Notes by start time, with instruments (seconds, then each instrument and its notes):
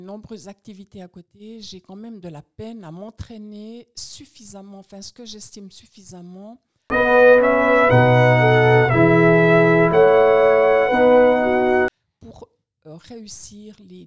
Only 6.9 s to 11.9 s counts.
6.90 trombone B3, tuba B3, horn B4, trumpet D#5
7.39 trombone C#4, trumpet E5
7.88 tuba B2, trombone D#4, trumpet F#5
8.39 horn A4
8.89 tuba E3, trombone E4, horn G#4, trumpet E5
9.90 tuba A3, horn C#5, trumpet F#5
10.87 tuba B3, trombone D#4, horn B4
11.42 horn F#4